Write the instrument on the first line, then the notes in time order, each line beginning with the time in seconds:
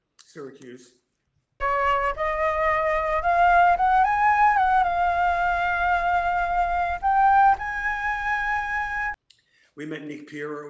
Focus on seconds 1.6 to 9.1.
flute
1.60 C#5
2.16 D#5
3.22 F5
3.76 F#5
4.04 G#5
4.57 F#5
4.83 F5
7.01 G5
7.58 G#5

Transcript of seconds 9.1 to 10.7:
We met Nick Pirro.